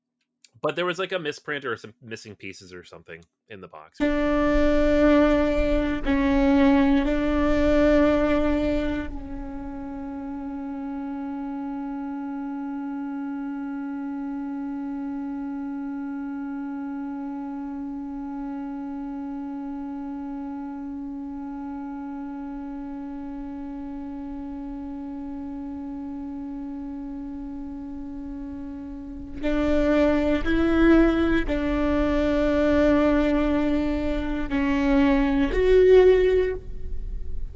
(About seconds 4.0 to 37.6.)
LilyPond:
\new Staff \with { instrumentName = "viola" } { \time 4/4 \tempo 4 = 59 d'2 cis'4 d'4~ | d'4 cis'2.~ | cis'1~ | cis'1~ |
cis'1~ | cis'1~ | cis'4 d'4 e'4 d'4~ | d'2 cis'4 fis'4 | }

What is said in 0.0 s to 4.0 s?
but there was like a misprint or some missing pieces or something in the box,